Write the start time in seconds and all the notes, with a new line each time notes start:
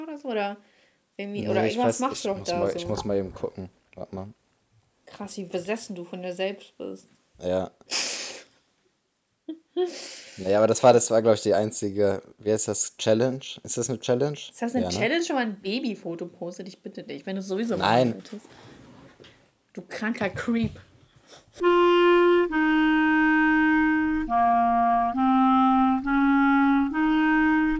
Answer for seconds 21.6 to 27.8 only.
21.60 F4
22.49 D#4
24.26 A#3
25.13 C4
26.02 C#4
26.90 D#4